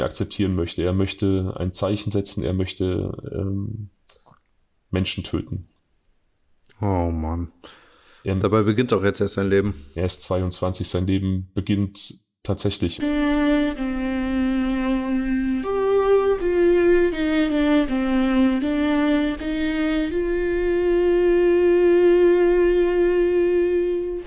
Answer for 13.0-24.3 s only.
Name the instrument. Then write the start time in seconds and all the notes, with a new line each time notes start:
viola
13.00 D4
13.75 C4
15.63 G4
16.40 F4
17.12 D#4
17.49 D4
17.88 C4
18.61 D4
19.40 D#4
20.10 F4